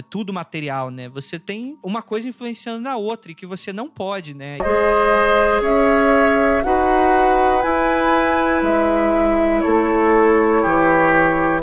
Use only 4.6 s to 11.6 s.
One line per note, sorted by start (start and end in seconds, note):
4.60 5.61 G#3
4.60 6.63 G#4
4.60 5.62 C5
4.60 5.60 D#5
5.61 6.61 C#4
5.61 6.62 C#5
5.61 6.63 E5
6.63 7.64 D#4
6.63 7.62 F#4
6.63 9.63 B4
6.63 7.61 F#5
7.61 11.62 E4
7.61 8.62 E4
7.61 8.61 G#5
8.62 9.62 G#3
8.62 9.60 E5
9.60 10.65 A3
9.60 10.61 A4
9.60 11.60 C#5
10.61 11.62 E3
10.61 11.61 G4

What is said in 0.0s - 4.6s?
é tudo material, né? Você tem uma coisa na outra e que você não pode, né?